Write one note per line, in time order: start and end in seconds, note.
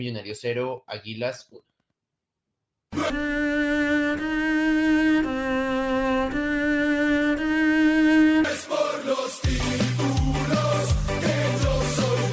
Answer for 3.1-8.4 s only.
3.10 4.17 D4
4.18 5.24 D#4
5.24 6.31 C4
6.31 7.37 D4
7.37 8.44 D#4